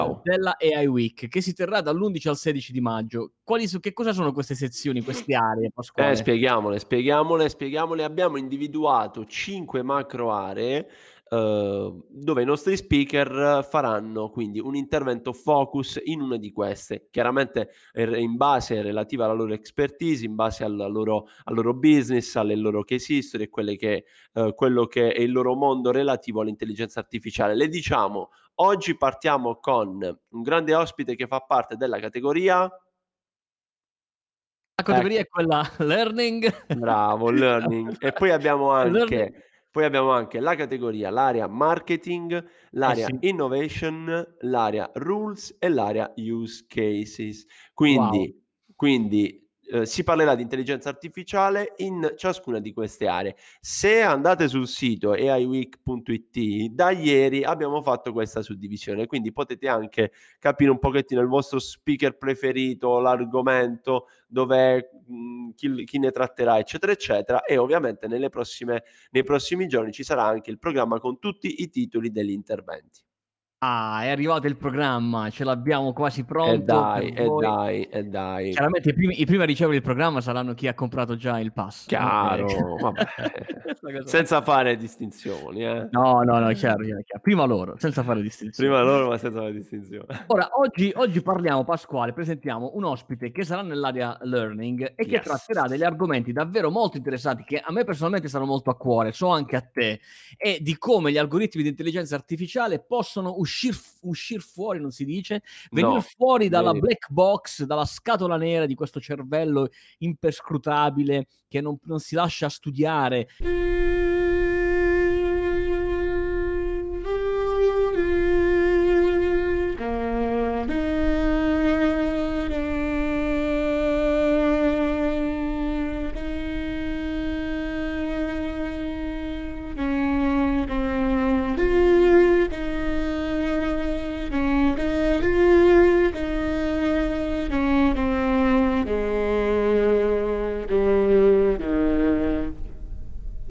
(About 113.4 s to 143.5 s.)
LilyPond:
\new Staff \with { instrumentName = "viola" } { \time 4/4 \tempo 4 = 66 f'1 | g'4 f'2 ais4 | dis'2 d'2~ | d'2 dis'2~ |
dis'2 cis'4 c'4 | f'4 dis'2 cis'8 dis'8 | f'4 dis'4. cis'8 c'4 | gis2 g4 dis4 | }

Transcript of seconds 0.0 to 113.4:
della AI Week che si terrà dall'11 al 16 di maggio. Quali, che cosa sono queste sezioni, queste aree? Eh, spieghiamole, spieghiamole, spieghiamole. Abbiamo individuato cinque macro aree Uh, dove i nostri speaker faranno quindi un intervento focus in una di queste, chiaramente in base relativa alla loro expertise, in base al loro, al loro business, alle loro case history e che, uh, quello che è il loro mondo relativo all'intelligenza artificiale. Le diciamo, oggi partiamo con un grande ospite che fa parte della categoria la categoria ecco. è quella learning. Bravo, learning. e poi abbiamo anche poi abbiamo anche la categoria, l'area marketing, l'area eh sì. innovation, l'area rules e l'area use cases. Quindi, wow. quindi eh, si parlerà di intelligenza artificiale in ciascuna di queste aree. Se andate sul sito aiweek.it, da ieri abbiamo fatto questa suddivisione, quindi potete anche capire un pochettino il vostro speaker preferito, l'argomento, dove mh, chi, chi, ne tratterà, eccetera, eccetera. E ovviamente prossime, nei prossimi giorni ci sarà anche il programma con tutti i titoli degli interventi. Ah, è arrivato il programma, ce l'abbiamo quasi pronto. E dai, e dai, e dai. Chiaramente i primi, i primi, a ricevere il programma saranno chi ha comprato già il pass. Chiaro, vabbè. senza fare distinzioni. Eh. No, no, no, chiaro, chiaro, chiaro, Prima loro, senza fare distinzioni. Prima loro, ma senza fare distinzioni. Ora, oggi, oggi, parliamo, Pasquale, presentiamo un ospite che sarà nell'area learning e che yes. tratterà degli argomenti davvero molto interessanti che a me personalmente stanno molto a cuore, so anche a te, e di come gli algoritmi di intelligenza artificiale possono uscire uscire uscir fuori, non si dice, venire no, fuori dalla vedi. black box, dalla scatola nera di questo cervello imperscrutabile che non, non si lascia studiare